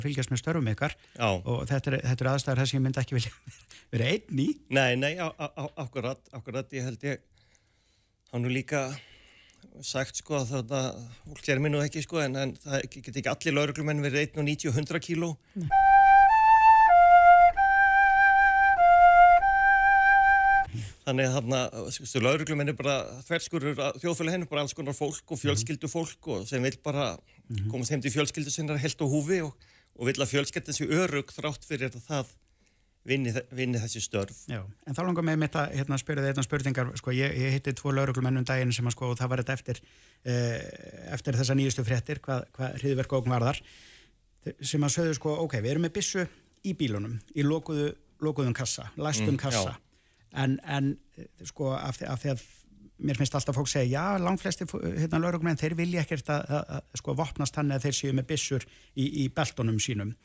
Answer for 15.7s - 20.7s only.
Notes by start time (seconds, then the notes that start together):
15.70 G5
16.28 A5
16.88 F5
17.56 G5
18.77 F5
19.40 G5